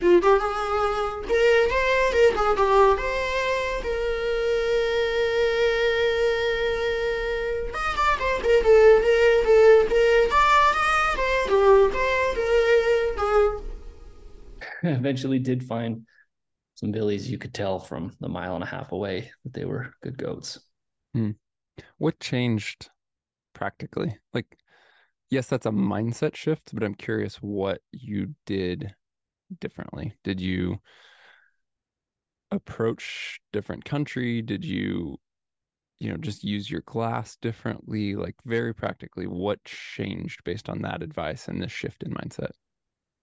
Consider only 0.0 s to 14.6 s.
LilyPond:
\new Staff \with { instrumentName = "viola" } { \time 4/4 \tempo 4 = 141 f'8 g'8 gis'2 ais'4 | c''4 ais'8 gis'8 g'4 c''4~ | c''4 ais'2.~ | ais'1~ |
ais'2~ ais'16 dis''8 d''8 c''8 ais'16~ | ais'16 a'4 ais'4 a'4 ais'8.~ | ais'16 d''4 dis''4 c''8. g'4 | c''4 ais'2 gis'4 | }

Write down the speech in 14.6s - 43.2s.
eventually did find some billies you could tell from the mile and a half away that they were good goats. Hmm. What changed practically? Like, yes, that's a mindset shift, but I'm curious what you did differently. Did you approach different country? Did you, you know, just use your glass differently? Like, very practically, what changed based on that advice and this shift in mindset?